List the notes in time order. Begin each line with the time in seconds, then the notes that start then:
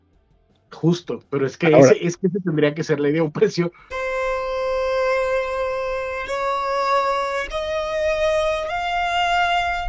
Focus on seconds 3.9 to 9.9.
3.91 C5
6.27 C#5
7.51 D#5
8.68 F5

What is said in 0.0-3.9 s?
Justo, pero es que, ese, es que ese tendría que ser la idea, un precio